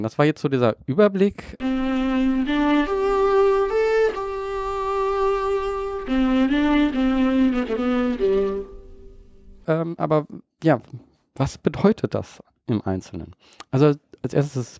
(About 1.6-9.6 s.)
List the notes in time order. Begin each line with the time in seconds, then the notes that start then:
1.60 C4
2.46 D4
2.86 G4
3.69 A4
4.14 G4
6.07 C4
6.49 D4
6.93 C4
7.53 B3
7.68 A3
7.76 B3
8.19 G3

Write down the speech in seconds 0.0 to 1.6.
Das war jetzt so dieser Überblick,